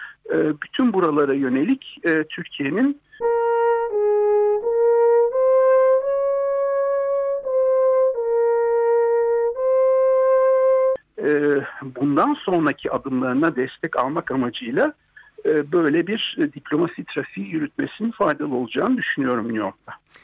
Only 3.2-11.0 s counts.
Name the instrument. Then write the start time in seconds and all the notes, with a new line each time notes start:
horn
3.20 A#4
3.90 G#4
4.62 A#4
5.31 C5
6.01 C#5
7.44 C5
8.14 A#4
9.55 C5